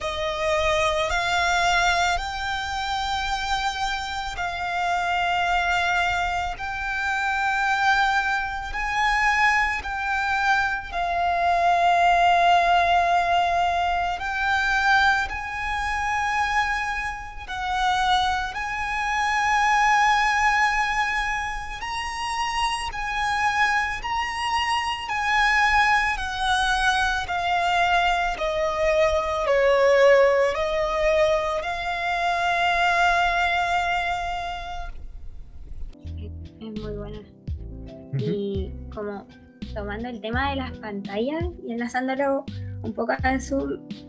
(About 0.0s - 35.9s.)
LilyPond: \new Staff \with { instrumentName = "violin" } { \time 4/4 \tempo 4 = 55 dis''4 f''4 g''2 | f''2 g''2 | gis''4 g''4 f''2~ | f''4 g''4 gis''2 |
fis''4 gis''2. | ais''4 gis''4 ais''4 gis''4 | fis''4 f''4 dis''4 cis''4 | dis''4 f''2. | }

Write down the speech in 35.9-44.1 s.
Es muy buena. Y como tomando el tema de las pantallas y enlazándolo un poco a su,